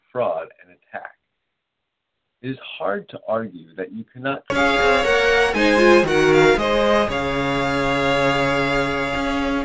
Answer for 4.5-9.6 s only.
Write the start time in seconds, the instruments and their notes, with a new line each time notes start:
4.50 cello C#4, viola G#4, violin C#5 F5
4.81 cello C4
5.03 cello A#3, viola A#4, violin F#5
5.53 cello G#3, viola D#4, violin C5 G#5
5.77 viola F4
6.03 cello D#3, viola F#4, violin A#4 F#5
6.33 violin F5
6.56 cello G#3, viola G#4, violin C5 D#5
7.08 cello C#3, violin C#5 F5
9.15 cello C#4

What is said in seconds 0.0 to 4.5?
fraud and attack. It is hard to argue that you cannot